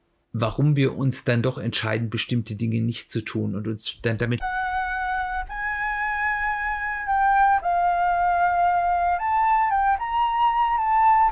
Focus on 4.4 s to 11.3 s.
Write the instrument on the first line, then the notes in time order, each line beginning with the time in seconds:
flute
4.40 F#5
5.48 G#5
7.06 G5
7.61 F5
9.19 A5
9.70 G5
9.98 A#5
10.77 A5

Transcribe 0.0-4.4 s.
warum wir uns dann doch entscheiden, bestimmte Dinge nicht zu tun und uns dann damit